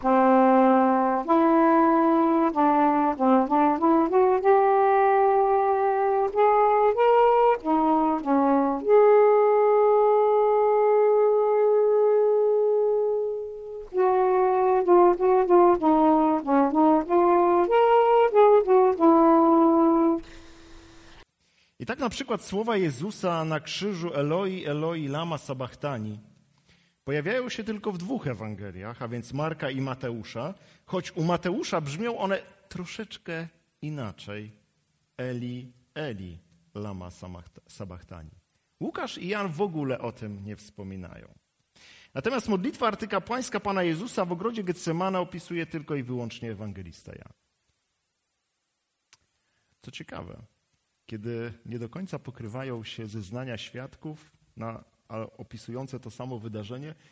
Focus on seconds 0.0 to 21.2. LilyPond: \new Staff \with { instrumentName = "saxophone" } { \time 4/4 \tempo 4 = 95 c'2 e'2 | d'4 c'8 d'8 e'8 fis'8 g'4~ | g'2 gis'4 ais'4 | dis'4 cis'4 gis'2~ |
gis'1~ | gis'2 fis'4. f'8 | fis'8 f'8 dis'4 cis'8 dis'8 f'4 | ais'4 gis'8 fis'8 e'2 | }